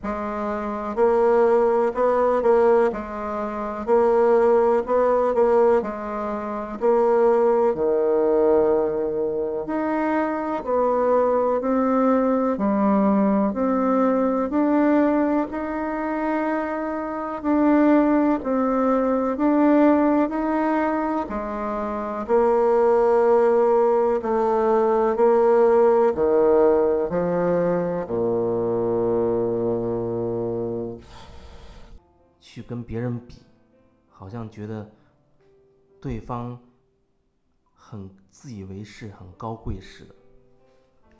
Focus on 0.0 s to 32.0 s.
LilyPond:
\new Staff \with { instrumentName = "bassoon" } { \time 4/4 \tempo 4 = 62 gis4 ais4 b8 ais8 gis4 | ais4 b8 ais8 gis4 ais4 | dis2 dis'4 b4 | c'4 g4 c'4 d'4 |
dis'2 d'4 c'4 | d'4 dis'4 gis4 ais4~ | ais4 a4 ais4 dis4 | f4 ais,2. | }